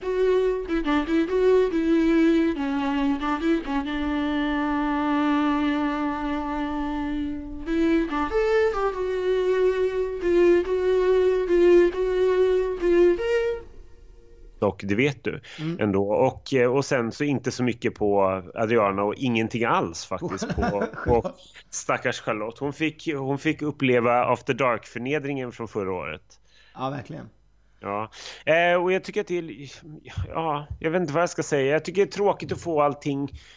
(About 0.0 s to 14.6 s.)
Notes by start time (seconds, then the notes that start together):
0.02 F#4
0.68 E4
0.84 D4
1.07 E4
1.28 F#4
1.71 E4
2.55 C#4
3.20 D4
3.40 E4
3.65 C#4
3.85 D4
7.66 E4
8.09 D4
8.30 A4
8.73 G4
8.93 F#4
10.21 F4
10.65 F#4
11.47 F4
11.93 F#4
12.80 F4
13.18 A#4